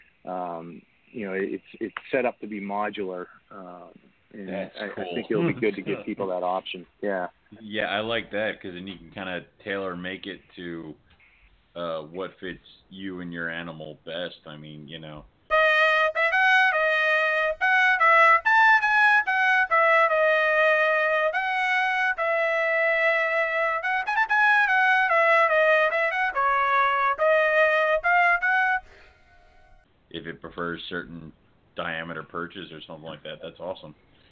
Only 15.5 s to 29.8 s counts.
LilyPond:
\new Staff \with { instrumentName = "trumpet" } { \time 4/4 \tempo 4 = 144 dis''4. e''8 fis''4 dis''4~ | dis''4 fis''4 e''4 a''4 | gis''4 fis''4 e''4 dis''4~ | dis''2 fis''2 |
e''1 | fis''8 gis''16 a''16 gis''4 fis''4 e''4 | dis''4 e''8 fis''8 cis''2 | dis''2 f''4 fis''4 | }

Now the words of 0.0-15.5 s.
Um, you know, it's it's set up to be modular, um, and That's I, cool. I think it'll be good to give people that option. Yeah. Yeah, I like that because then you can kind of tailor make it to uh, what fits you and your animal best. I mean, you know,